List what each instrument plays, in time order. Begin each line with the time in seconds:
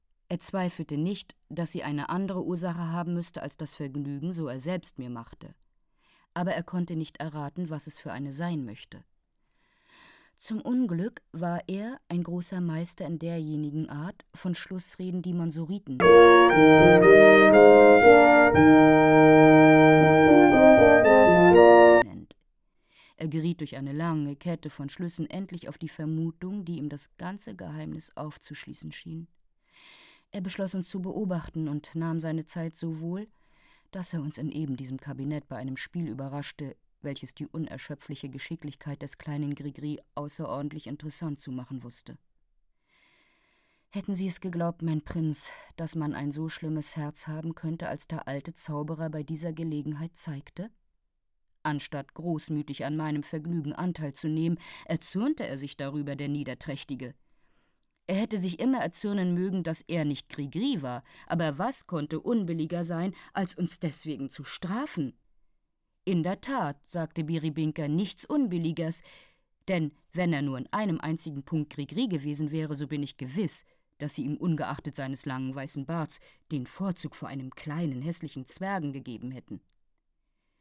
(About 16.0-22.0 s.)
16.00 tuba A#3, horn F4 A#4, trumpet C#5
16.49 tuba D#3, horn D#4, trumpet G5
16.80 tuba F3
17.01 tuba G3, trumpet D#5
17.50 tuba G#3, horn C5, trumpet F5
18.01 tuba A#3, horn D4 A#4
18.53 tuba D#3, horn D#4, trumpet G5
20.00 tuba D#4
20.27 tuba D4, horn F4
20.50 tuba C4, horn D#4 D#5
20.76 tuba A#3, horn D4
21.02 tuba G#3, horn C4, trumpet A5
21.26 tuba F3, horn F4
21.50 tuba A#3, horn D5, trumpet A#5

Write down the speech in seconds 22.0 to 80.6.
nennt. Er geriet durch eine lange Kette von Schlüssen endlich auf die Vermutung, die ihm das ganze Geheimnis aufzuschließen schien. Er beschloss uns zu beobachten und nahm seine Zeit so wohl, dass er uns in eben diesem Kabinett bei einem Spiel überraschte, welches die unerschöpfliche Geschicklichkeit des kleinen Grigri außerordentlich interessant zu machen wusste. Hätten Sie es geglaubt, mein Prinz, dass man ein so schlimmes Herz haben könnte, als der alte Zauberer bei dieser Gelegenheit zeigte? Anstatt großmütig an meinem Vergnügen Anteil zu nehmen, erzürnte er sich darüber, der Niederträchtige. Er hätte sich immer erzürnen mögen, dass er nicht Grigri war, aber was konnte unbilliger sein, als uns deswegen zu strafen? In der Tat, sagte Biribinka, nichts Unbilligers, denn wenn er nur in einem einzigen Punkt Grigri gewesen wäre, so bin ich gewiss, dass sie ihm ungeachtet seines langen weißen Barts den Vorzug vor einem kleinen hässlichen Zwergen gegeben hätten.